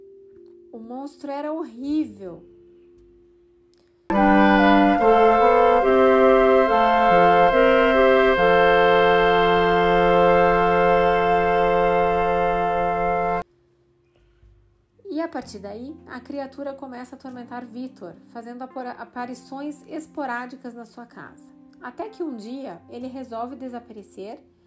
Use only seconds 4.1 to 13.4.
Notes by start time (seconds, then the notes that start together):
4.10 G3 D4 B4 G5
4.58 F5
4.99 A3 A4 C5
5.39 B3
5.82 C4 G4 E5
6.66 A3 A4 F5
7.09 F3
7.50 C4 A#4 E5
7.94 G4
8.36 F3 A4 F5